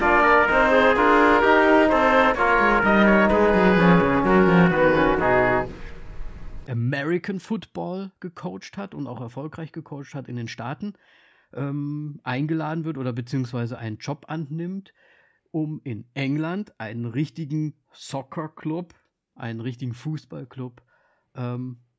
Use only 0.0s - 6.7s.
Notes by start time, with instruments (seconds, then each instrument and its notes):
0.00 cello A#3, trombone D4, trumpet F4, oboe D5
0.22 trumpet A#4
0.48 cello C4, trombone D#4, oboe C5
0.71 trumpet G#4
0.96 cello D4, trombone F4, oboe A#4
1.41 trombone D#4, cello D#4, trumpet G4
1.88 cello C4, trumpet A4, oboe C5
2.34 cello A#3, trombone F4, trumpet A#4, oboe C#5
2.59 cello G#3
2.83 cello G3, trombone D#4, oboe D#5
3.06 oboe C#5
3.28 cello G#3, trumpet G#4, oboe B4
3.54 cello F#3
3.76 cello F3, trombone C#4
4.00 cello C#3
4.24 cello F#3, trumpet F#4, oboe A#4
4.46 cello F3
4.70 cello D#3, trombone B3, oboe B4
4.95 trombone C#4
5.19 cello B2, trombone D#4, oboe G#4